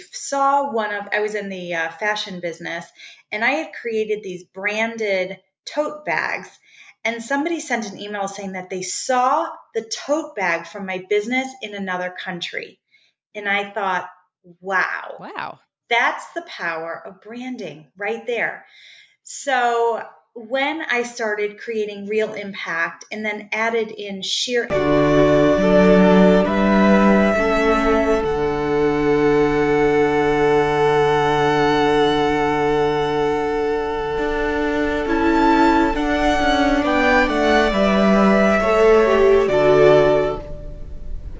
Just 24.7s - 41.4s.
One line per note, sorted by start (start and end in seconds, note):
24.70 25.56 D3
24.70 27.36 D4
24.70 25.60 F#4
24.70 26.46 D5
25.56 26.45 F#3
25.56 26.44 A4
26.44 27.34 G3
26.44 27.32 B4
26.44 28.22 E5
27.34 28.23 A3
27.34 28.21 C#4
27.34 36.82 A4
28.21 34.17 D3
28.21 35.05 D4
28.21 35.07 F#5
34.17 35.05 D4
35.05 35.94 C#4
35.05 35.93 E4
35.05 35.96 A5
35.93 37.69 D4
35.93 36.39 D4
35.93 36.84 F#5
36.40 36.84 C#4
36.82 37.28 B3
36.82 38.59 D5
36.82 37.28 G5
37.28 37.71 A3
37.28 37.72 F#5
37.71 38.60 G3
37.71 38.60 B4
37.71 39.47 E5
38.60 39.48 A3
38.60 39.05 A4
38.60 39.48 C#5
39.05 39.48 G4
39.47 40.36 D3
39.47 40.36 F#4
39.47 40.40 A4
39.47 40.36 D5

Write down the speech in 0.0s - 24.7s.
saw one of, I was in the uh, fashion business, and I had created these branded tote bags. And somebody sent an email saying that they saw the tote bag from my business in another country. And I thought, wow. Wow. That's the power of branding right there. So when I started creating real impact and then added in sheer